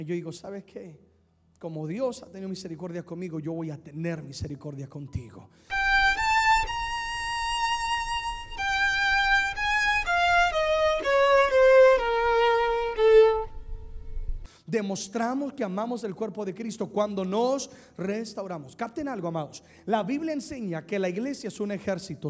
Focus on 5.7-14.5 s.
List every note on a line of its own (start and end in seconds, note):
5.70 6.17 G5
6.17 6.65 A5
6.66 8.57 A#5
8.57 9.54 G5
9.56 10.04 G#5
10.06 10.52 F5
10.52 11.00 D#5
11.03 11.50 C#5
11.50 11.98 C5
11.98 12.94 A#4
12.96 13.44 A4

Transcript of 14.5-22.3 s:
Demostramos que amamos el cuerpo de Cristo cuando nos restauramos. Capten algo, amados. La Biblia enseña que la iglesia es un ejército.